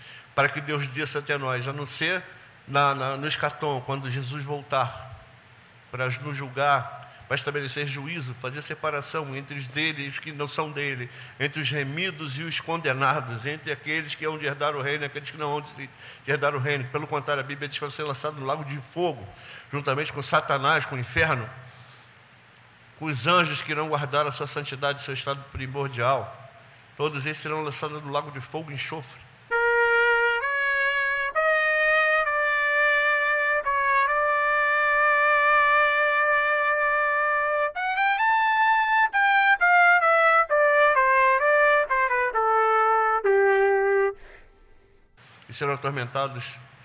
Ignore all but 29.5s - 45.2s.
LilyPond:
\new Staff \with { instrumentName = "trumpet" } { \time 4/4 \tempo 4 = 131 ais'2 cis''2 | dis''2 d''2~ | d''4 cis''4 d''2~ | d''1~ |
d''2 fis''8 g''8 a''4~ | a''4 g''4 f''4 e''4 | d''4 c''4 d''4 c''8 b'8 | a'2 g'2 | }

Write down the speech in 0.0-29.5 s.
para que Deus desça até nós, a não ser na, na, no escatom, quando Jesus voltar para nos julgar para estabelecer juízo, fazer separação entre os dele e os que não são dele, entre os remidos e os condenados, entre aqueles que hão de herdar o reino e aqueles que não hão de herdar o reino. Pelo contrário, a Bíblia diz que vai ser lançado no lago de fogo, juntamente com Satanás, com o inferno, com os anjos que irão guardar a sua santidade, seu estado primordial. Todos esses serão lançados no lago de fogo e enxofre